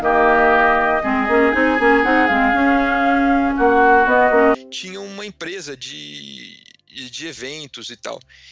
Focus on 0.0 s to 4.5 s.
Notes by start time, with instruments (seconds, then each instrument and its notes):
0.00 bassoon D#3, clarinet A#3, oboe G4, flute D#5
1.02 bassoon G#3, clarinet C4, oboe G#4
1.27 bassoon A#3, clarinet C#4
1.52 bassoon C4, clarinet D#4, flute G#5
1.78 bassoon A#3, clarinet C#4
2.03 bassoon C4, clarinet D#4, flute F#5
2.27 bassoon G#3, clarinet C4, flute F5
2.52 bassoon C#4, clarinet C#4
3.55 bassoon A#3, oboe F#4, flute F#5
4.04 clarinet B3, bassoon B3, flute D#5
4.30 bassoon A#3, clarinet C#4